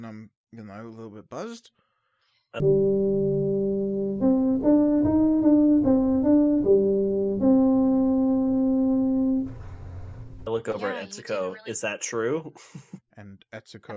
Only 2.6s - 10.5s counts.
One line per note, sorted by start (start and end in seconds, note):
2.60 4.20 G3
4.20 4.60 C4
4.63 5.03 D4
5.04 5.42 D#4
5.42 5.82 D4
5.84 6.23 C4
6.23 6.63 D4
6.64 7.40 G3
7.40 9.41 C4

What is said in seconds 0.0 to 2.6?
I'm, you know, a little bit buzzed. I